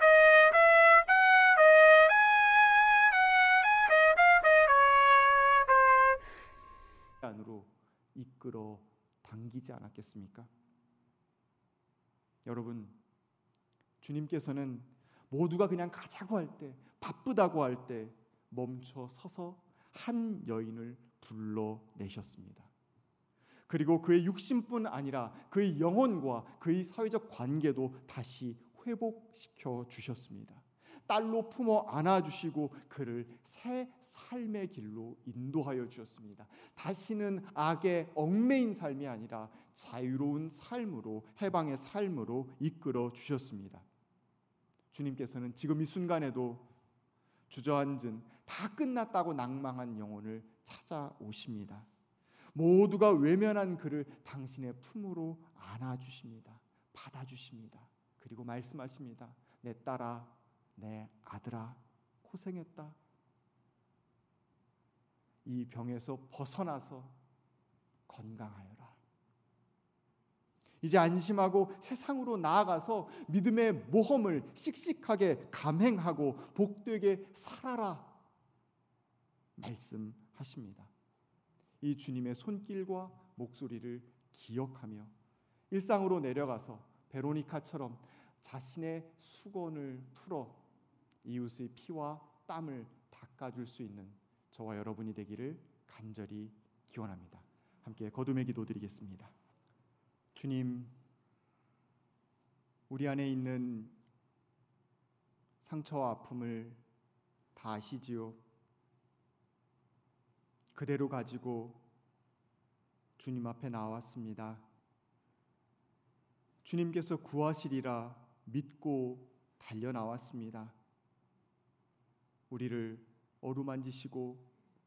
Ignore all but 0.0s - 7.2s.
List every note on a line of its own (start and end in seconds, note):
0.00 0.52 D#5
0.52 1.04 E5
1.07 1.57 F#5
1.57 2.08 D#5
2.08 3.12 G#5
3.12 3.63 F#5
3.63 3.89 G#5
3.89 4.15 D#5
4.16 4.42 F5
4.43 4.67 D#5
4.67 5.67 C#5
5.67 6.19 C5